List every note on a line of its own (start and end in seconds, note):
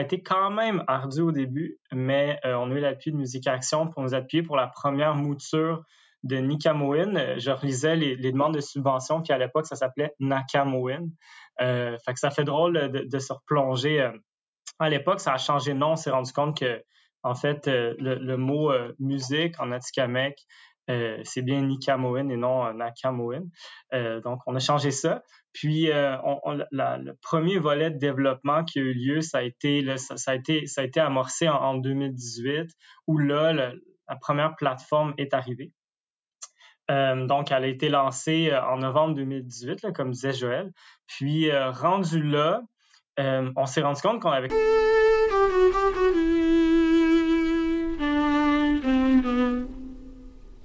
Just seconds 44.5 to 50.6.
44.50 45.30 A4
45.30 45.50 G4
45.50 45.70 F#4
45.73 45.93 G4
45.95 46.13 F#4
46.13 47.98 E4
47.98 48.80 D4
48.82 49.23 C4
49.23 49.64 B3